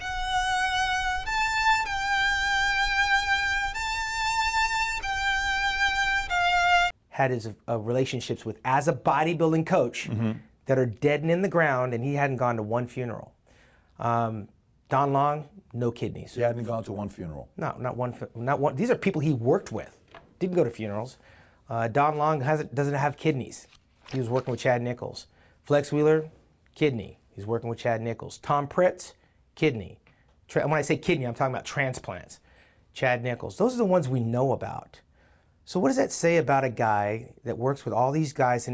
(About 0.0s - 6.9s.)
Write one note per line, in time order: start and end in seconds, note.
0.00 1.25 F#5
1.25 1.85 A5
1.85 3.73 G5
3.73 5.00 A5
5.02 6.28 G5
6.29 6.90 F5